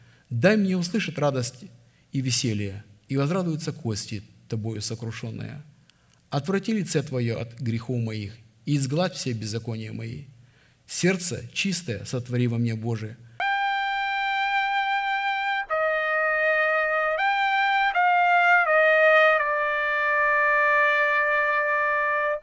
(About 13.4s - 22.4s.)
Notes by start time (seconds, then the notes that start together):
13.40 G5
15.69 D#5
17.17 G5
17.93 F5
18.66 D#5
19.39 D5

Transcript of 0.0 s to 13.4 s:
Дай мне услышать радость и веселье, и возрадуются кости тобою сокрушенные. Отврати лице Твое от грехов моих, и изгладь все беззакония мои. Сердце чистое сотвори во мне, Боже,